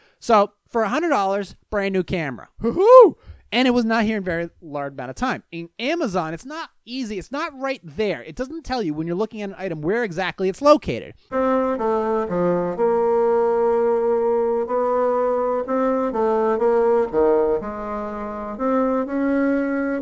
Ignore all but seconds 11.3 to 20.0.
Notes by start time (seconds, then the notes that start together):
11.31 C4
11.78 A3
12.28 F3
12.76 A#3
14.66 B3
15.67 C4
16.12 A3
16.58 A#3
17.11 D#3
17.61 G#3
18.57 C4
19.06 C#4